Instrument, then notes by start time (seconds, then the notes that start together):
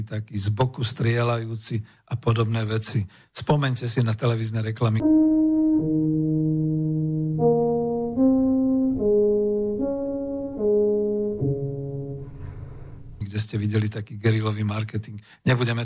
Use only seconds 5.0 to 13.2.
tuba
5.00 D#4
5.78 D#3
7.38 A#3
8.16 C4
8.98 G#3
9.78 C#4
10.57 G#3
11.40 C#3